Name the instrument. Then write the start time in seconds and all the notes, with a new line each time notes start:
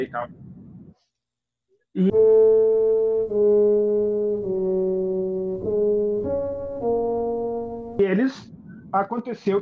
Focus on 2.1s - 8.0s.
tuba
2.11 A3
3.28 G#3
4.42 F#3
5.63 G#3
6.23 C#4
6.81 A#3